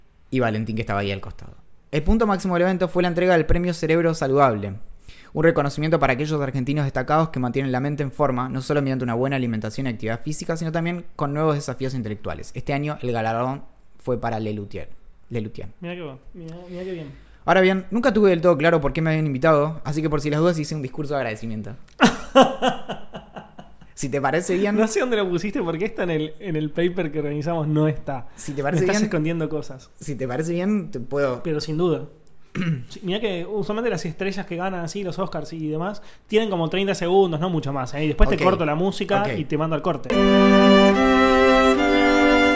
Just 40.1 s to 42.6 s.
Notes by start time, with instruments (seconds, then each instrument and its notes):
40.10 cello G3, viola B3, violin G4 D5
40.94 viola C4, cello C4, violin E5
41.75 cello B3, viola D4, violin F5